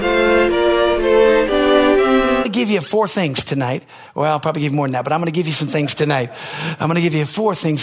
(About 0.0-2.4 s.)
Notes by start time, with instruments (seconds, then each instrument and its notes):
0.00 cello A3, viola F4, violin C5 F5
0.48 cello A#3, violin A#4 D5
0.96 cello A3, violin A4 C5
1.23 viola D#4
1.47 cello B3, viola D4, violin G4 D5
1.97 cello C4, viola C4, violin E5
2.23 viola B3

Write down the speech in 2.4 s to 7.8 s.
to give you four things tonight. Well, I'll probably give more than that, but I'm going to give you some things tonight. I'm going to give you four things